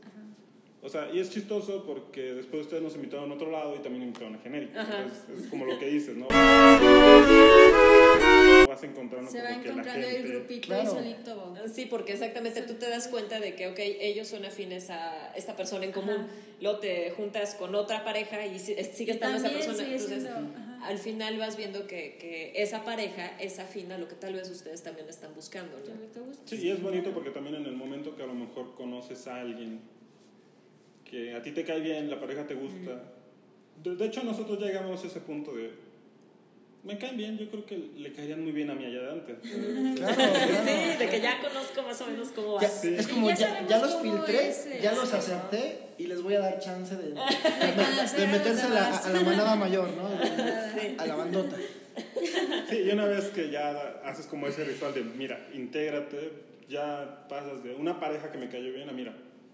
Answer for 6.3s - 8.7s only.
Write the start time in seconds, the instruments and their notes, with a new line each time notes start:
6.30 cello A#3, viola C#4, violin C#5 E5
6.77 cello B3, viola D4, violin F#4 D5
7.03 violin G#4
7.23 cello C#4, viola E4, violin A4 C#5
7.48 cello D#4, viola F#4
7.70 cello E4, viola G#4, violin G#4 B4
8.18 cello D#4, viola F#4, violin A#4 F#5
8.45 violin C5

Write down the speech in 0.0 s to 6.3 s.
Ajá. O sea, y es chistoso porque después ustedes nos invitaron a otro lado y también invitaron a genéricos. Ajá. Entonces, es como lo que dices, ¿no?